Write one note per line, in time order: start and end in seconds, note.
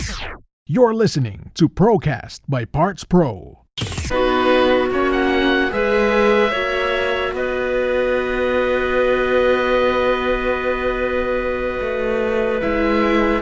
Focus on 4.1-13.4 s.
4.10 4.90 B3
4.10 4.89 D#4
4.10 5.72 F#4
4.10 4.88 B4
4.90 5.71 A#3
4.90 5.69 C#4
4.90 5.11 C#5
5.11 5.72 F#5
5.69 6.52 G#3
5.69 6.50 G#4
5.69 6.50 B4
5.69 7.34 E5
6.50 7.33 A#3
6.50 12.60 F#4
6.50 7.31 C#5
7.33 11.79 B3
7.33 13.42 B4
7.33 12.61 D#5
11.80 12.61 A3
12.60 13.42 G#3
12.60 13.41 E4
12.60 13.42 E5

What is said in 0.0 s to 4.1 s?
You're listening to Procast by Parts Pro.